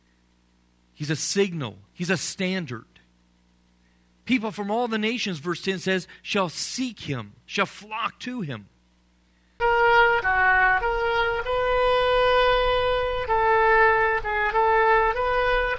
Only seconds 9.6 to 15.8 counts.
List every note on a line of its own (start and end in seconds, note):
9.60 10.22 A#4
10.22 10.81 F#4
10.81 11.42 A#4
11.44 13.27 B4
13.27 14.20 A4
14.24 14.53 G#4
14.53 15.14 A4
15.14 15.76 B4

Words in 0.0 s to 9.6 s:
He's a signal, He's a standard. People from all the nations, verse 10 says, shall seek Him, shall flock to Him.